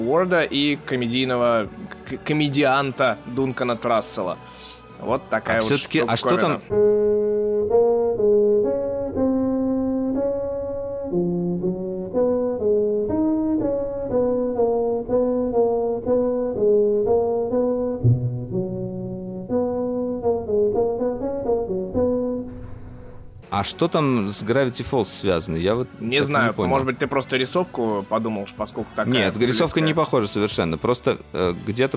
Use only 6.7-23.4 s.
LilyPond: \new Staff \with { instrumentName = "tuba" } { \time 4/4 \tempo 4 = 122 gis2 ais4 gis4 | cis'4 c'2 cis'4~ | cis'4 f4 fis4 b4 | gis4 dis'4 cis'4 b4 |
ais4 b4 ais4 b4 | gis4 ais4 b4 b,4 | fis2 b4. ais8 | gis8 ais8 b8 cis'8 ais8 fis8 b4 | }